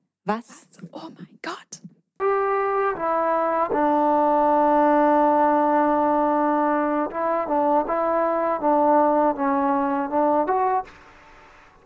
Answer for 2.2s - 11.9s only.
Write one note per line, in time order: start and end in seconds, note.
2.20 2.95 G4
2.95 3.70 E4
3.72 7.10 D4
7.10 7.47 E4
7.47 7.85 D4
7.87 8.60 E4
8.60 9.35 D4
9.35 10.10 C#4
10.10 10.47 D4
10.47 10.84 F#4